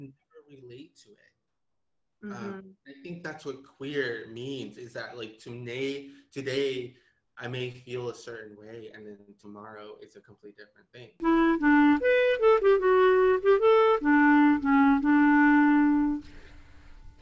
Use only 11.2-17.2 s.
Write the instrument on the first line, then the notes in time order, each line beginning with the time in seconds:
clarinet
11.20 E4
11.58 D4
12.00 B4
12.39 A4
12.61 G4
12.78 F#4
13.42 G4
13.59 A4
14.00 D4
14.60 C#4
15.00 D4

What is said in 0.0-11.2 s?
never relate to it. Um, mm-hmm. Um, I think that's what queer means. Is that like today, today I may feel a certain way, and then tomorrow it's a complete different thing.